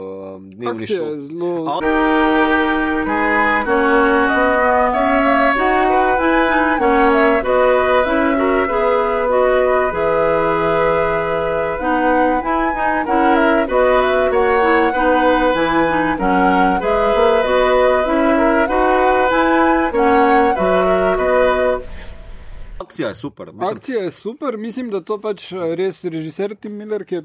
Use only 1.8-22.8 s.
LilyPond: <<
  \new Staff \with { instrumentName = "flute" } { \time 4/4 \tempo 4 = 96 ais'2 b'4 cis''4 | dis''4 e''4 fis''4 gis''4 | fis''8 e''8 dis''4 e''2 | dis''4 e''2. |
fis''4 gis''4 fis''8 e''8 dis''8 e''8 | fis''2 gis''4 fis''4 | e''4 dis''4 e''4 fis''4 | gis''4 fis''4 e''4 dis''4 | }
  \new Staff \with { instrumentName = "oboe" } { \time 4/4 g'2 gis'4 fis'4~ | fis'4 cis''4. b'4. | cis''4 b'4. ais'8 b'4~ | b'1~ |
b'2 ais'4 b'4 | cis''4 b'2 ais'4 | b'2~ b'8 ais'8 b'4~ | b'4 cis''4 b'8 ais'8 b'4 | }
  \new Staff \with { instrumentName = "clarinet" } { \time 4/4 dis'2. cis'4~ | cis'8 b4 ais8 fis'4 e'8 dis'8 | cis'4 fis'4 e'8 fis'8 gis'4 | fis'4 gis'2. |
dis'4 e'8 dis'8 e'4 fis'4~ | fis'8 e'8 dis'4 e'8 dis'8 cis'4 | gis'4 fis'4 e'4 fis'4 | e'4 cis'4 fis'2 | }
  \new Staff \with { instrumentName = "bassoon" } { \time 4/4 dis2 gis4 ais4 | b4 cis'4 dis'4 e'4 | ais4 b4 cis'4 b4~ | b4 e2. |
b4 e'8 dis'8 cis'4 b4 | ais4 b4 e4 fis4 | gis8 ais8 b4 cis'4 dis'4 | e'4 ais4 fis4 b4 | }
>>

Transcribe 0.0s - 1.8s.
dnevni Akcija šov. je zelo.